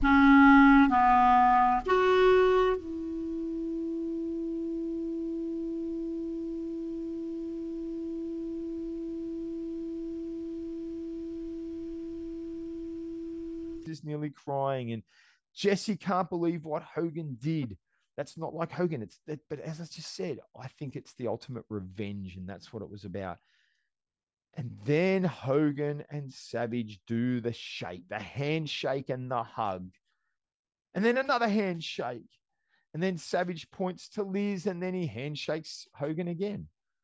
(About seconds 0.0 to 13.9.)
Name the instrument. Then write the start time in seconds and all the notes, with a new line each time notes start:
clarinet
0.02 C#4
0.89 B3
1.86 F#4
2.76 E4